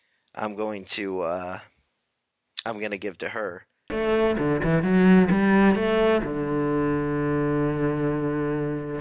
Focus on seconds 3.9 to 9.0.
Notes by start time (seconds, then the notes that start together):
3.90 A3
4.38 D3
4.63 E3
4.82 F#3
5.30 G3
5.75 A3
6.23 D3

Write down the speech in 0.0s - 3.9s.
I'm going to uh, I'm gonna give to her